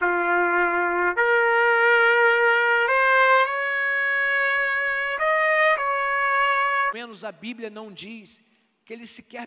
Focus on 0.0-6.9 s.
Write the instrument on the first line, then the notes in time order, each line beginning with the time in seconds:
trumpet
0.01 F4
1.16 A#4
2.87 C5
3.45 C#5
5.19 D#5
5.77 C#5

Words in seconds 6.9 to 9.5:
menos a Bíblia não diz, que ele sequer